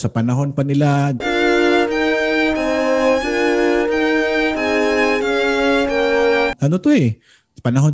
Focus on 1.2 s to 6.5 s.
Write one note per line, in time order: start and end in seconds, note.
1.20 1.87 D4
1.20 1.88 F4
1.20 2.56 A#4
1.20 1.87 F5
1.87 2.54 D#4
1.87 3.21 D#4
1.87 2.54 G5
2.54 3.21 C4
2.54 3.23 C5
2.54 3.87 G#5
3.21 3.88 D4
3.21 3.88 F4
3.21 4.54 A#4
3.88 4.54 D#4
3.88 5.22 D#4
3.88 4.55 G5
4.54 5.21 C4
4.54 5.87 G#4
4.54 5.21 G#5
5.21 5.87 C#4
5.21 6.53 C#4
5.21 5.87 F5
5.87 6.53 A#3
5.87 6.53 A#4
5.87 6.53 G5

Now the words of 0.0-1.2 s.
sa panahon pa nila,